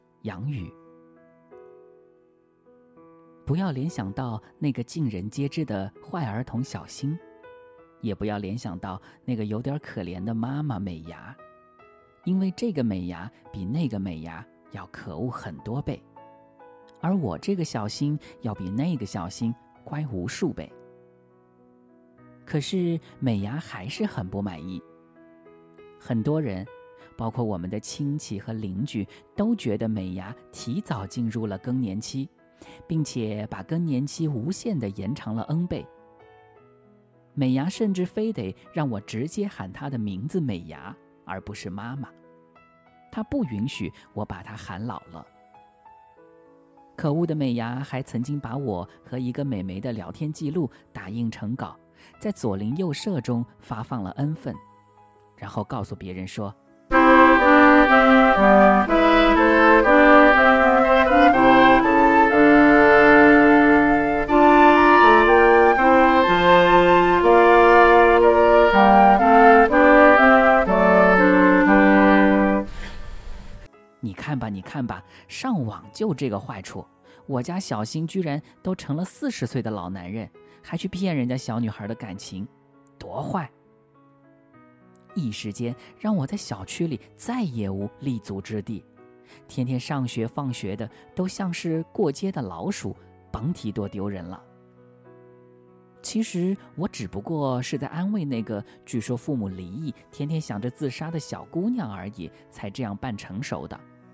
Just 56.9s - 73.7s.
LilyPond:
<<
  \new Staff \with { instrumentName = "flute" } { \time 4/4 \tempo 4 = 122 c''4 d''4 e''4 d''4 | e''4 c''4 d''4 e''4~ | e''8 f''8 g''4 a''4 f''4~ | f''2. a''4 |
ais''4 g''2 a''4~ | a''4 f''2 d''4 | g''4 f''4 d''4 e''4 | d''4 c''4 b'2 | }
  \new Staff \with { instrumentName = "oboe" } { \time 4/4 g'1 | b'4 a'4 g'2 | c''8 b'8 c''4 a'2~ | a'2. d''4~ |
d''2 c''2~ | c''4 d''2 ais'4~ | ais'4 a'4 g'2 | a'2 g'2 | }
  \new Staff \with { instrumentName = "clarinet" } { \time 4/4 e'4 d'4 c'4 b4 | e'2 d'4 c'8 b8 | c'8 d'8 e'2 d'4~ | d'2. f'4~ |
f'2 e'4 f'4~ | f'1 | ais4 c'4 d'4 c'4 | a4 d'2. | }
  \new Staff \with { instrumentName = "bassoon" } { \time 4/4 c'4 b4 c'4 g4 | gis4 a4 b4 c'4~ | c'4 c4 cis4 d4~ | d2. d'4~ |
d'8 a8 ais4 c'4 f4~ | f4 ais2. | g4 a4 b4 c'4 | fis2 g2 | }
>>